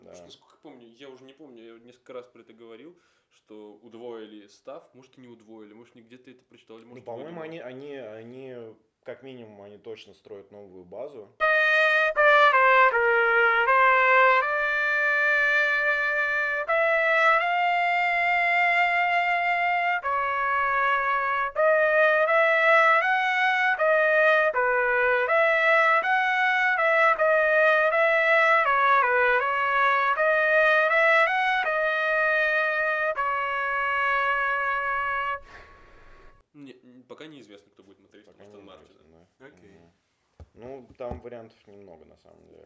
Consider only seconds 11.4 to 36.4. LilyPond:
\new Staff \with { instrumentName = "trumpet" } { \time 4/4 \tempo 4 = 80 dis''4 d''8 c''8 ais'4 c''4 | d''2. e''4 | f''2.~ f''8 cis''8~ | cis''4. dis''4 e''4 fis''8~ |
fis''8 dis''4 b'4 e''4 fis''8~ | fis''8 e''8 dis''4 e''4 cis''8 b'8 | cis''4 dis''4 e''8 fis''8 dis''4~ | dis''4 cis''2. | }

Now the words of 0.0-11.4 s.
Потому да. что, насколько помню, я уже не помню, я несколько раз про это говорил, что удвоили став, может и не удвоили, может не где-то это прочитал, Ну, может по-моему, выдумал. они, они, они, как минимум, они точно строят новую базу.